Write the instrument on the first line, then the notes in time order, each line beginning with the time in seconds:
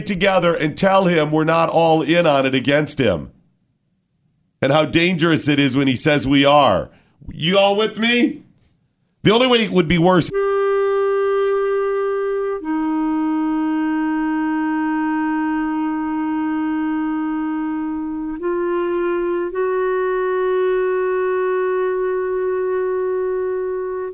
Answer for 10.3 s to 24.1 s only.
clarinet
10.30 G4
12.60 D#4
18.39 F4
19.50 F#4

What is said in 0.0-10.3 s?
together and tell him we're not all in on it against him. And how dangerous it is when he says we are. You all with me? The only way it would be worse